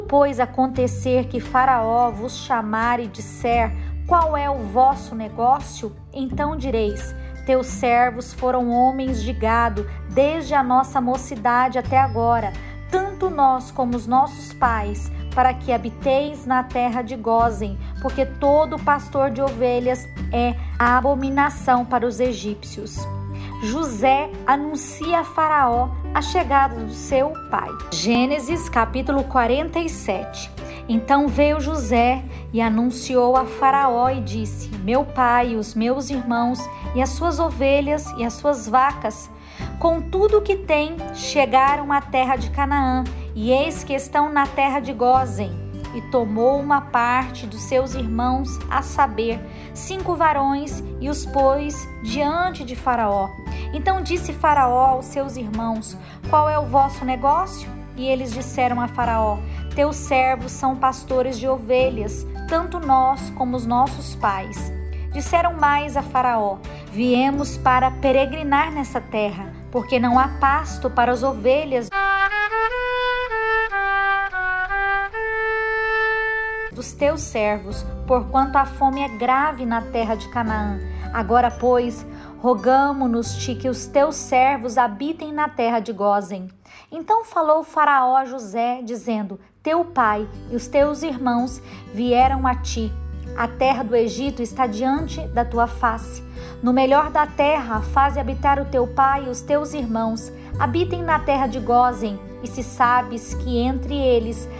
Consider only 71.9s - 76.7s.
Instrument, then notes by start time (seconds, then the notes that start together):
oboe
71.91 G4
72.29 G#4
72.49 A4
72.69 B4
73.29 A4
73.70 G4
74.31 F#4
74.68 G4
75.13 A4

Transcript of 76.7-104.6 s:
dos teus servos, porquanto a fome é grave na terra de Canaã. Agora, pois, rogamo-nos-te que os teus servos habitem na terra de Gozem. Então falou Faraó a José, dizendo: Teu pai e os teus irmãos vieram a ti. A terra do Egito está diante da tua face. No melhor da terra, faze habitar o teu pai e os teus irmãos. Habitem na terra de Gozem, e se sabes que entre eles